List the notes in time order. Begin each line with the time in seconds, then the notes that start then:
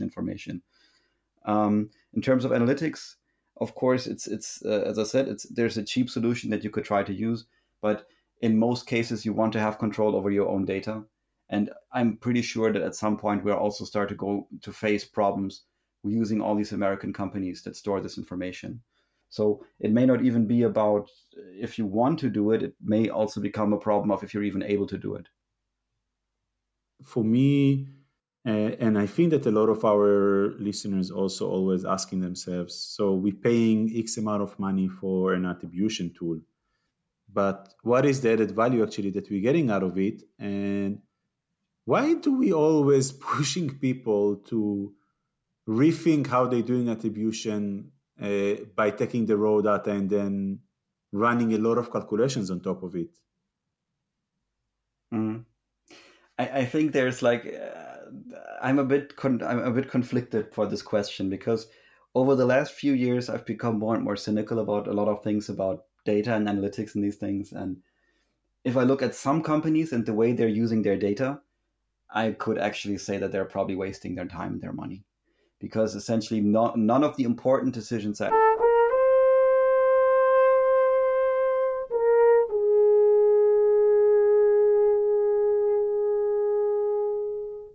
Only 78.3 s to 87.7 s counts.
78.30 A4
78.60 A#4
78.90 C5
81.90 A#4
82.49 G#4